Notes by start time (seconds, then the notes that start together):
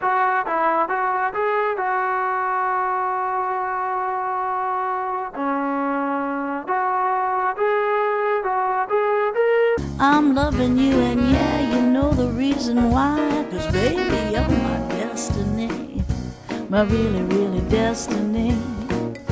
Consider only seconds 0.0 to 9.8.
0.01 F#4
0.46 E4
0.88 F#4
1.33 G#4
1.77 F#4
5.35 C#4
6.67 F#4
7.56 G#4
8.43 F#4
8.89 G#4
9.34 A#4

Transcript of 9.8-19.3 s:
I'm loving you, and yeah, you know the reason why. Cause baby, you're my destiny, my really, really destiny.